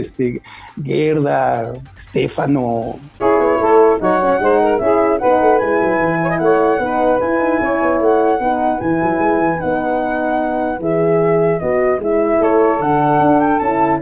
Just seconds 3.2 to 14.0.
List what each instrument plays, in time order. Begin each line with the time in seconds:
3.20 tuba C#4, horn E4, saxophone G#4, flute C#5
3.39 tuba B3
3.60 tuba A3, saxophone A4
3.99 tuba F#3, horn D#4, saxophone C#5, flute F#5
4.21 horn C#4
4.39 tuba G#3, horn D#4, saxophone C5
4.61 saxophone A#4
4.77 tuba C#4, horn E4, saxophone G#4, flute E5
5.18 tuba B3, horn D#4, saxophone B4, flute F#5
5.41 tuba A3
5.58 tuba G#3, horn E4, flute G#5
5.81 tuba F#3
5.99 tuba E3
6.22 saxophone C#5
6.29 saxophone D#5
6.38 tuba A3, saxophone C#5, flute F#5
6.78 tuba B3, horn D#4, saxophone B4
7.19 horn E4, tuba E4, flute G#5
7.38 tuba D#4
7.60 tuba C#4, saxophone C#5
7.82 tuba B3
8.00 tuba A3, flute F#5
8.39 tuba B3, horn D#4, saxophone B4
8.80 tuba E3, horn E4, flute G#5
9.02 tuba F#3
9.18 tuba G#3
9.37 tuba E3
9.58 tuba B3, horn D#4, flute F#5
10.79 tuba E3, horn G#4, flute E5
11.59 tuba B3, horn F#4, flute D#5
11.98 tuba G#3, horn E4, flute E5
12.39 tuba A3, saxophone A4, flute C#5
12.79 tuba D3, horn D4, flute F#5
13.19 tuba D4
13.40 flute G5
13.59 tuba C#4, horn E4, flute A5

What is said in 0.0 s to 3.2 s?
Este, Gerda, Stefano,